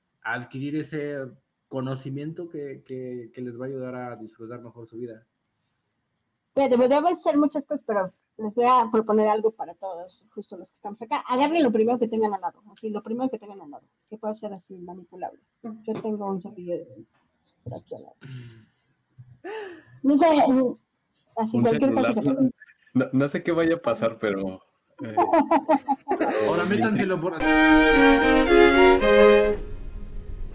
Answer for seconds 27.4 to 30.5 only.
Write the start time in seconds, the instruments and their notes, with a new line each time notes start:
27.40 viola D#4, cello D#4, violin A#4 G5
27.93 cello A#3, viola C#4
28.20 cello C4, viola D#4
28.45 cello C#4, viola F4, violin G#4 F5
28.72 viola F#4, violin A#4
28.99 cello G#3, viola G#4, violin C5 D#5